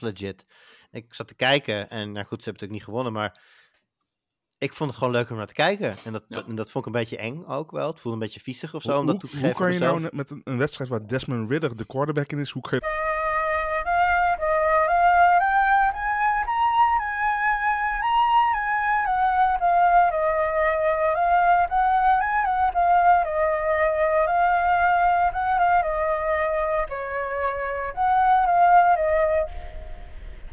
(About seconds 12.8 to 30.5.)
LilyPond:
\new Staff \with { instrumentName = "flute" } { \time 4/4 \tempo 4 = 115 dis''2 f''4 dis''4 | f''4 g''4 gis''4 ais''4 | gis''2 ais''4 gis''4 | fis''4 f''4 dis''2 |
f''4 fis''4 gis''8 fis''8 f''4 | dis''2 f''2 | fis''8 f''8 dis''2 cis''4~ | cis''4 fis''4 f''4 dis''4 | }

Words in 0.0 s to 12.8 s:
legit. Ik zat te kijken en nou goed, ze hebben natuurlijk niet gewonnen, maar ik vond het gewoon leuk om naar te kijken. En dat, Ja. dat, en dat vond ik een beetje eng ook wel. Het voelde een beetje viezig of zo Hoe, om dat hoe- toe te hoe geven. kan je mezelf. nou met een, een wedstrijd waar Desmond Ridder de quarterback in is, hoe kan je